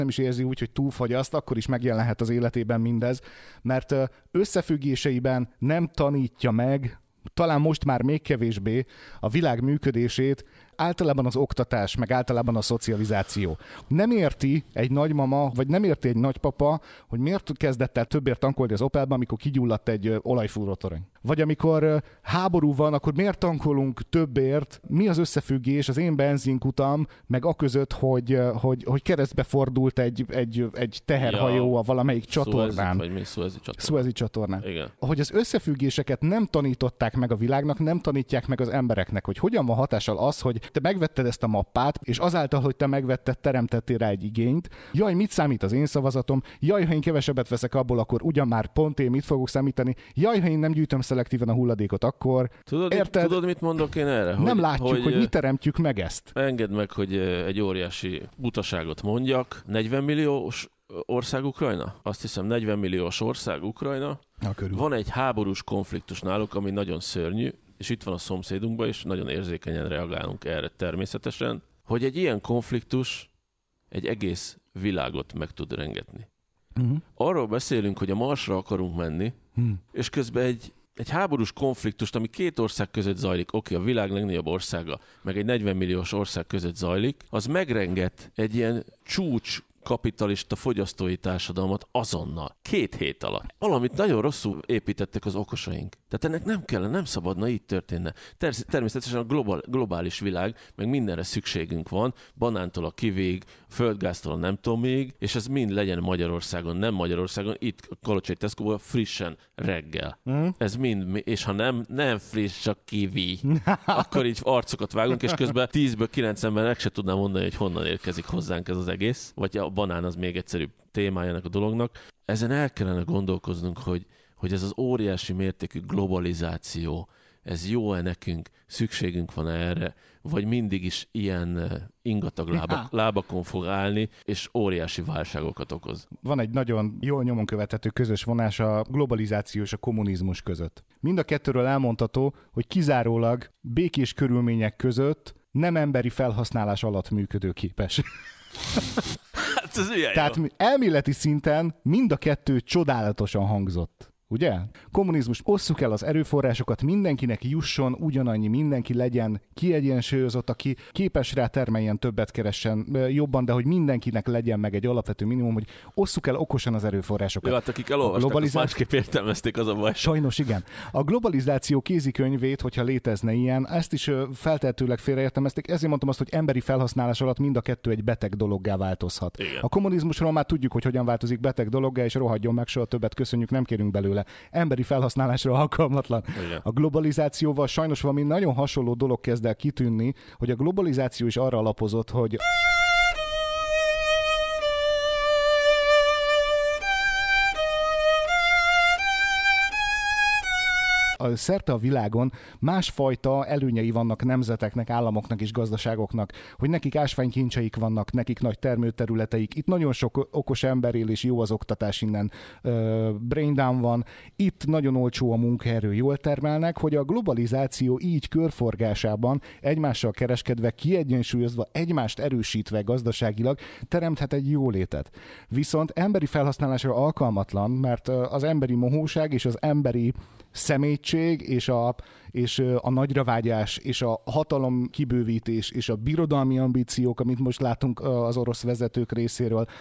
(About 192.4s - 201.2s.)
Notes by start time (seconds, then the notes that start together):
192.40 F5
193.15 D#5
194.61 D5
196.81 G5
197.55 D#5
198.27 F5
198.98 G5
199.71 G#5
200.42 F#5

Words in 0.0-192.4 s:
nem is érzi úgy, hogy túlfagyaszt, akkor is megjelenhet az életében mindez, mert összefüggéseiben nem tanítja meg, talán most már még kevésbé a világ működését, általában az oktatás, meg általában a szocializáció. Nem érti egy nagymama, vagy nem érti egy nagypapa, hogy miért kezdett el többért tankolni az Opelben, amikor kigyulladt egy olajfúrótorony. Vagy amikor háború van, akkor miért tankolunk többért? Mi az összefüggés az én benzinkutam, meg a között, hogy, hogy, hogy keresztbe fordult egy, egy, egy teherhajó a valamelyik csatornán. vagy mi Suezi csatornán. Csatornán. Igen. Hogy az összefüggéseket nem tanították meg a világnak, nem tanítják meg az embereknek, hogy hogyan van hatással az, hogy te megvetted ezt a mappát, és azáltal, hogy te megvetted, teremtettél rá egy igényt. Jaj, mit számít az én szavazatom? Jaj, ha én kevesebbet veszek abból, akkor ugyan már pont én mit fogok számítani? Jaj, ha én nem gyűjtöm szelektíven a hulladékot, akkor... Tudod, Érted? tudod mit mondok én erre? Hogy, nem látjuk, hogy, hogy mi teremtjük meg ezt. Engedd meg, hogy egy óriási utaságot mondjak. 40 milliós ország Ukrajna? Azt hiszem 40 milliós ország Ukrajna. Van egy háborús konfliktus náluk, ami nagyon szörnyű, és itt van a szomszédunkban, és nagyon érzékenyen reagálunk erre természetesen, hogy egy ilyen konfliktus egy egész világot meg tud rengetni. Uh-huh. Arról beszélünk, hogy a Marsra akarunk menni, uh-huh. és közben egy, egy háborús konfliktust, ami két ország között zajlik, oké, a világ legnagyobb országa, meg egy 40 milliós ország között zajlik, az megrenget egy ilyen csúcs kapitalista fogyasztói társadalmat azonnal, két hét alatt. Valamit nagyon rosszul építettek az okosaink. Tehát ennek nem kellene, nem szabadna így történne. Természetesen a global, globális világ, meg mindenre szükségünk van, banántól a kivég, földgáztól a nem tudom még, és ez mind legyen Magyarországon, nem Magyarországon, itt a Kalocsai tesco frissen reggel. Mm. Ez mind, és ha nem, nem friss, csak kivi, akkor így arcokat vágunk, és közben 10-ből 9 ember se tudnám mondani, hogy honnan érkezik hozzánk ez az egész, vagy a banán az még egyszerűbb témájának a dolognak. Ezen el kellene gondolkoznunk, hogy, hogy ez az óriási mértékű globalizáció, ez jó-e nekünk, szükségünk van erre, vagy mindig is ilyen eh, ingatag lábak, lábakon fog állni, és óriási válságokat okoz. Van egy nagyon jól nyomon követhető közös vonás a globalizáció és a kommunizmus között. Mind a kettőről elmondható, hogy kizárólag békés körülmények között nem emberi felhasználás alatt működőképes. hát ez Tehát jó. elméleti szinten mind a kettő csodálatosan hangzott. Ugye? Kommunizmus, osszuk el az erőforrásokat, mindenkinek jusson ugyanannyi, mindenki legyen kiegyensúlyozott, aki képes rá termeljen, többet keressen jobban, de hogy mindenkinek legyen meg egy alapvető minimum, hogy osszuk el okosan az erőforrásokat. Jó, hát akik elolvasták, globalizáció... másképp értelmezték, az a baj. Sajnos igen. A globalizáció kézikönyvét, hogyha létezne ilyen, ezt is feltehetőleg félreértelmezték, ezért mondtam azt, hogy emberi felhasználás alatt mind a kettő egy beteg dologgá változhat. Igen. A kommunizmusról már tudjuk, hogy hogyan változik beteg dologgá, és rohadjon meg, soha többet köszönjük, nem kérünk belőle belőle. Emberi felhasználásra alkalmatlan. Igen. A globalizációval sajnos valami nagyon hasonló dolog kezd el kitűnni, hogy a globalizáció is arra alapozott, hogy